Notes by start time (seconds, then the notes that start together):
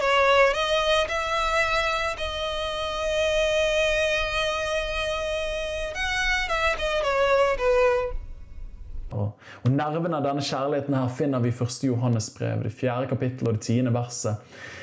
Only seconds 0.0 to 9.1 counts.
0.00 C#5
0.53 D#5
1.08 E5
2.17 D#5
5.94 F#5
6.48 E5
6.78 D#5
7.03 C#5
7.57 B4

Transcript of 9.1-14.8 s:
Og, Nervene av denne kjærligheten her finner vi i 1. Johannes brev, det fjerde kapittel og det tiende verset.